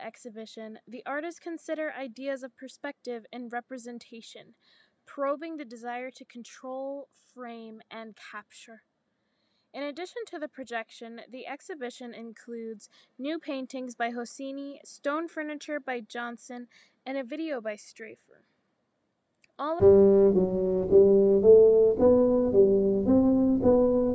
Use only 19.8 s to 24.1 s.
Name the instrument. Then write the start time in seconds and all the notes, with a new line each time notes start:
tuba
19.80 G3
20.34 F#3
20.90 G3
21.42 A3
21.99 B3
22.52 G3
23.06 C4
23.62 B3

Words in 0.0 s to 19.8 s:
exhibition, the artists consider ideas of perspective and representation, probing the desire to control, frame, and capture. In addition to the projection, the exhibition includes new paintings by Hoseini, stone furniture by Johnson, and a video by Strafer all